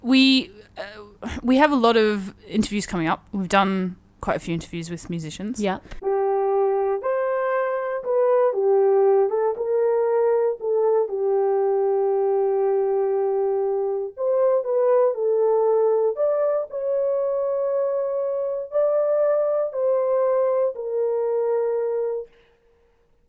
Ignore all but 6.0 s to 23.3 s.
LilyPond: \new Staff \with { instrumentName = "horn" } { \time 4/4 \tempo 4 = 118 g'2 c''2 | b'4 g'4. a'8 ais'4~ | ais'4 a'4 g'2~ | g'1 |
c''4 b'4 a'2 | d''4 cis''2.~ | cis''4 d''2 c''4~ | c''4 ais'2. | }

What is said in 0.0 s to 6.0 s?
we uh, we have a lot of interviews coming up. We've done quite a few interviews with musicians. Yeah.